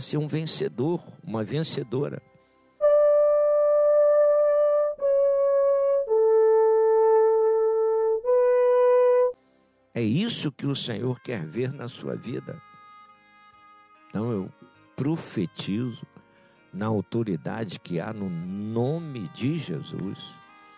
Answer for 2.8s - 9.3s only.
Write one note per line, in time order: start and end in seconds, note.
2.80 4.98 D5
4.98 6.07 C#5
6.07 8.23 A4
8.23 9.33 B4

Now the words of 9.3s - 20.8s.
É isso que o Senhor quer ver na sua vida. Então eu profetizo na autoridade que há no nome de Jesus